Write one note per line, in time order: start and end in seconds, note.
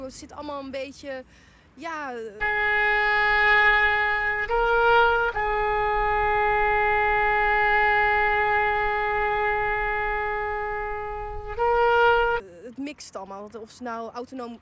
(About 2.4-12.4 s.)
2.40 4.48 G#4
4.48 5.32 A#4
5.34 11.57 G#4
11.57 12.40 A#4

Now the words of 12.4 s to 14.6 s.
het mixt allemaal. Of ze nou autonoom...